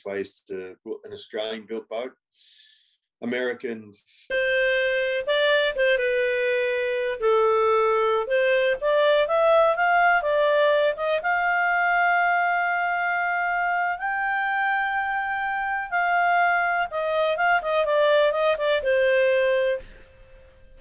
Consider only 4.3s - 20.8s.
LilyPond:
\new Staff \with { instrumentName = "clarinet" } { \time 4/4 \tempo 4 = 124 c''2 d''4 c''8 b'8~ | b'2 a'2~ | a'16 c''4 d''4 e''4 f''8.~ | f''16 d''4. dis''8 f''4.~ f''16~ |
f''1 | g''1 | f''2 dis''4 f''8 dis''8 | d''4 dis''8 d''8 c''2 | }